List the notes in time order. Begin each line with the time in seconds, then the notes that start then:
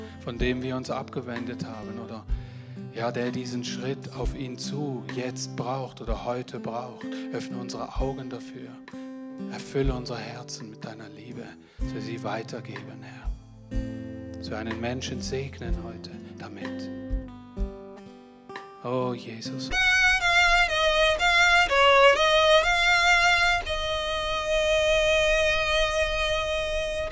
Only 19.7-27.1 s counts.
19.72 F#5
20.20 F5
20.68 D#5
21.19 F5
21.68 C#5
22.15 D#5
22.63 F5
23.65 D#5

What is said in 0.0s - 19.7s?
von dem wir uns abgewendet haben oder ja, der diesen Schritt auf ihn zu jetzt braucht oder heute braucht. Öffne unsere Augen dafür. Erfülle unsere Herzen mit deiner Liebe, dass wir sie weitergeben, Herr. Dass wir einen Menschen segnen heute damit. Oh Jesus,